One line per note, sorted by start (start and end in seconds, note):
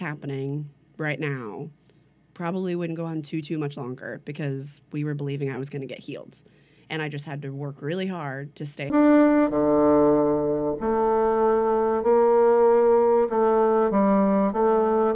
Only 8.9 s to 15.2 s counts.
8.90 9.50 D4
9.50 10.75 D3
10.80 12.03 A3
12.03 13.28 A#3
13.29 13.90 A3
13.90 14.52 G3
14.52 15.15 A3